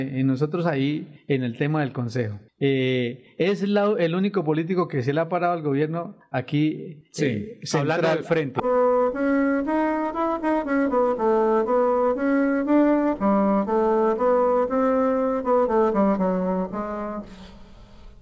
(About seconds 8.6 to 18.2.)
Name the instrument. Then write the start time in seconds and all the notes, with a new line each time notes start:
bassoon
8.60 B3
9.13 C#4
9.65 D#4
10.14 E4
10.42 D#4
10.65 C#4
10.89 B3
11.17 A3
11.65 B3
12.15 C#4
12.65 D4
13.19 G3
13.65 A3
14.17 B3
14.69 C4
15.43 B3
15.67 A3
15.93 G3
16.17 F#3
16.71 G#3